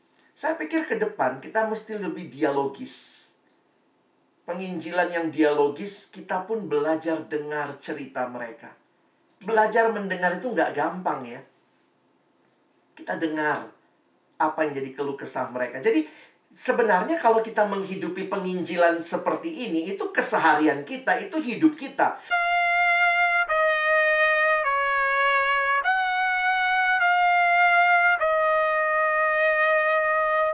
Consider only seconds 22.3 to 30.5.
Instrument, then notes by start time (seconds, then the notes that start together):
trumpet
22.30 F5
23.48 D#5
24.64 C#5
25.83 F#5
27.00 F5
28.19 D#5